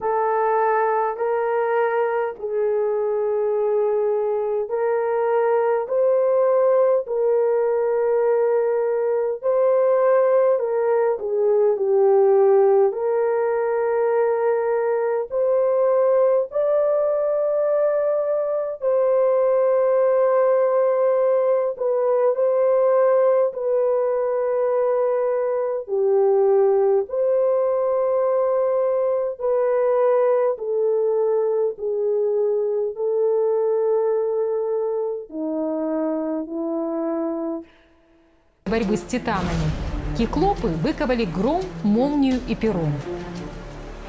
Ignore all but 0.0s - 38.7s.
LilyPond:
\new Staff \with { instrumentName = "horn" } { \time 4/4 \tempo 4 = 51 a'4 ais'4 gis'2 | ais'4 c''4 ais'2 | c''4 ais'8 gis'8 g'4 ais'4~ | ais'4 c''4 d''2 |
c''2~ c''8 b'8 c''4 | b'2 g'4 c''4~ | c''4 b'4 a'4 gis'4 | a'2 dis'4 e'4 | }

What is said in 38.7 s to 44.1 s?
борьбы с титанами киклопы выковали гром, молнию и перун.